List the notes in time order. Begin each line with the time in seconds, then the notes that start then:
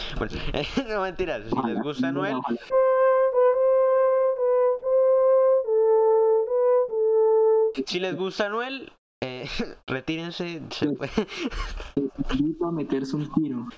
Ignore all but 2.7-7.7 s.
2.70 C5
3.32 B4
3.53 C5
4.36 B4
4.82 C5
5.64 A4
6.46 B4
6.89 A4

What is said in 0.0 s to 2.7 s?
Bueno, no mentiras, si Ojalá, les gusta no, Anuel, ojalá.